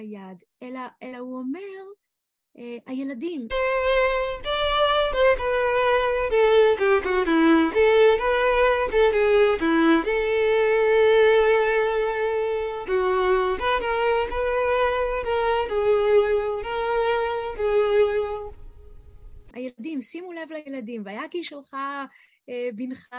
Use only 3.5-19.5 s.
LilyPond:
\new Staff \with { instrumentName = "violin" } { \time 4/4 \tempo 4 = 128 c''2 d''4. c''8 | b'2 a'4 g'8 fis'8 | e'4 a'4 b'4. a'8 | gis'4 e'4 a'2~ |
a'1 | fis'4. b'8 ais'4 b'4~ | b'4 ais'4 gis'2 | ais'2 gis'2 | }